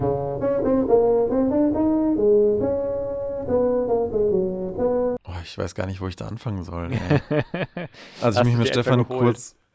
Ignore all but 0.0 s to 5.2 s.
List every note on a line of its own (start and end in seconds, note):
0.00 0.40 C#3
0.40 0.62 C#4
0.64 0.85 C4
0.88 1.29 A#3
1.29 1.50 C4
1.50 1.71 D4
1.74 2.16 D#4
2.16 2.59 G#3
2.60 3.46 C#4
3.47 3.88 B3
3.88 4.09 A#3
4.11 4.30 G#3
4.30 4.74 F#3
4.78 5.17 B3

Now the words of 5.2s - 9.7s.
Oh, ich weiß gar nicht, wo ich da anfangen soll. also ich mich mit Stefan kurz.